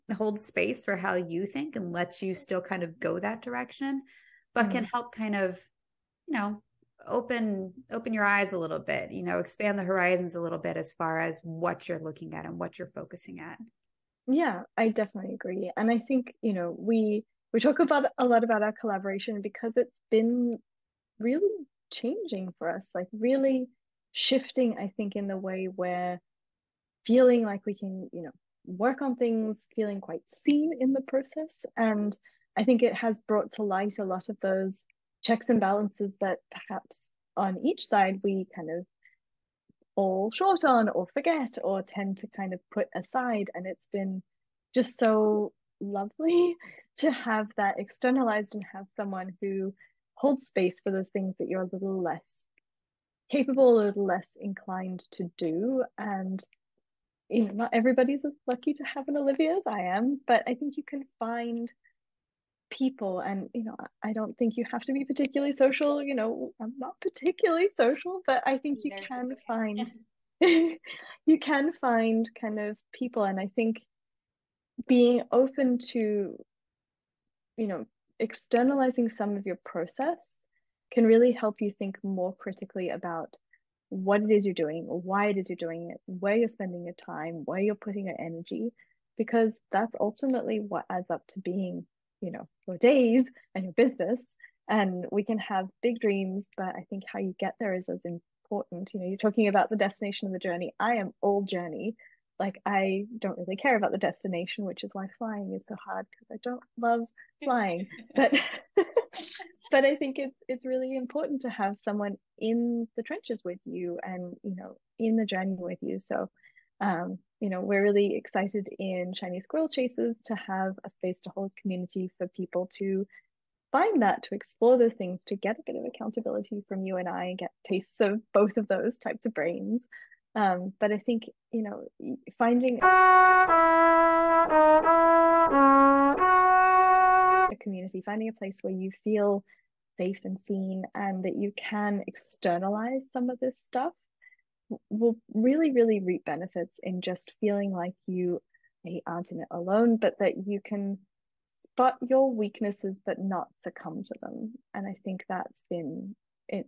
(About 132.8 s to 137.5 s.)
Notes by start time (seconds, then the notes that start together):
132.82 F#4
133.48 E4
134.49 D#4
134.83 E4
135.50 C#4
136.17 F#4